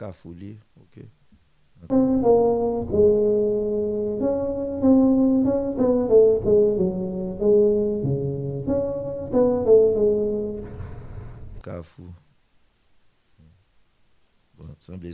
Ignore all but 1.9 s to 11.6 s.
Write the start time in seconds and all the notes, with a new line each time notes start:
1.90 C4
2.22 A#3
2.91 G#3
4.20 C#4
4.81 C4
5.44 C#4
5.78 B3
6.08 A3
6.45 G#3
6.77 F#3
7.40 G#3
8.03 C#3
8.67 C#4
9.33 B3
9.65 A3
9.95 G#3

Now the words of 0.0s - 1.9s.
ka fou li. Ok. Nou